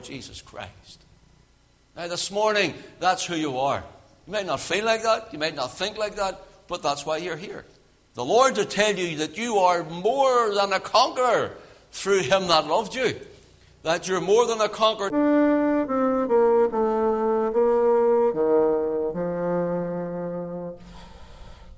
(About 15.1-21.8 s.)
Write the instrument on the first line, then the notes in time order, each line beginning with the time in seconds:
bassoon
15.10 D4
15.87 C4
16.28 A#3
16.71 A3
17.53 A#3
18.32 D#3
19.13 F3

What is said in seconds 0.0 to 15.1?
Jesus Christ. Now, this morning, that's who you are. You may not feel like that, you may not think like that, but that's why you're here. The Lord to tell you that you are more than a conqueror through Him that loved you. That you're more than a conqueror,